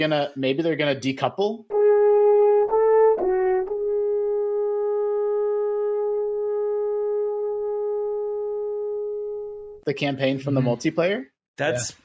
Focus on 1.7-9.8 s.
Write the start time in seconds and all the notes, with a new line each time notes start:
1.70 G#4
2.69 A4
3.21 F#4
3.66 G#4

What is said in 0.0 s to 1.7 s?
gonna maybe they're gonna decouple